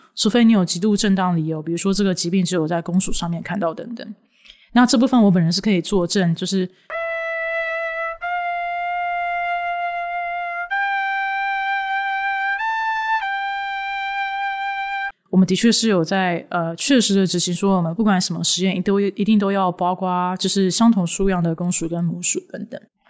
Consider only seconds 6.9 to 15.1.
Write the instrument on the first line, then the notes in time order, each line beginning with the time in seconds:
trumpet
6.90 E5
8.21 F5
10.70 G5
12.58 A5
13.21 G5